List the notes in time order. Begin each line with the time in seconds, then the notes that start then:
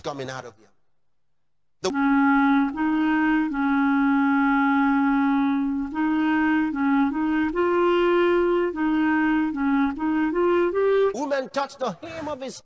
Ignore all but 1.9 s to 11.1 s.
1.90 C#4
2.73 D#4
3.49 C#4
5.91 D#4
6.71 C#4
7.10 D#4
7.53 F4
8.72 D#4
9.52 C#4
9.96 D#4
10.31 F4
10.71 G4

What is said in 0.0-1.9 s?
coming out of him. The